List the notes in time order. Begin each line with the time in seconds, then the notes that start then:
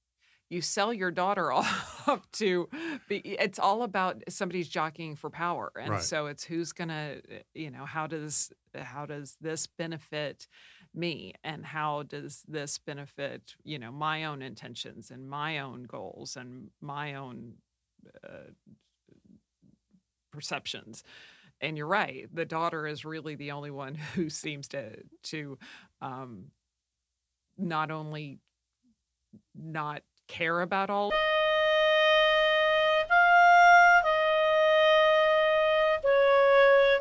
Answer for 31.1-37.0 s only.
31.10 D#5
33.09 F5
34.02 D#5
36.03 C#5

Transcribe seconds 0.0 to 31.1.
you sell your daughter off to be it's all about somebody's jockeying for power. And Right. so it's who's gonna you know how does how does this benefit me? And how does this benefit you know my own intentions and my own goals and my own uh, perceptions? And you're right the daughter is really the only one who seems to to um, not only not care about all